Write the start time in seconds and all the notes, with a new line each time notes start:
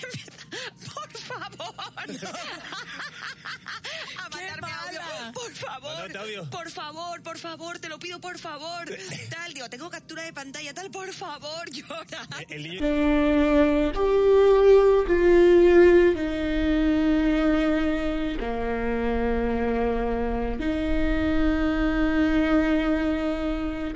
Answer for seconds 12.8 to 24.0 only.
12.80 D4
13.95 G4
15.06 F4
16.15 D#4
18.40 A#3
20.59 D#4